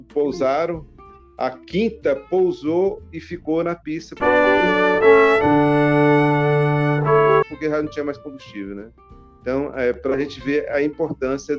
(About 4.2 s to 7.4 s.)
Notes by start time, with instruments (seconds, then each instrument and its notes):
4.20 tuba B3, trombone D4, horn F#4, trumpet D5
4.42 horn G4
4.60 tuba F#3, horn A4
5.01 tuba A3, trombone C#4, trumpet E5
5.39 tuba D3, trombone D4, trumpet F#5
7.04 tuba A3, trombone E4, trumpet C#5
7.25 horn G4